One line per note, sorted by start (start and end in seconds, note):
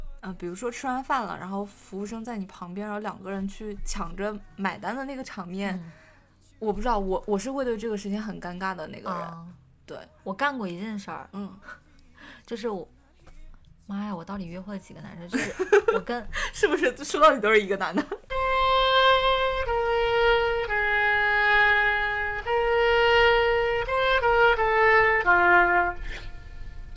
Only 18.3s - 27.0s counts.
18.30 19.66 C5
19.66 20.68 A#4
20.68 22.42 G#4
22.45 23.85 A#4
23.87 24.21 C5
24.21 24.56 A#4
24.57 25.25 A4
25.25 25.94 F4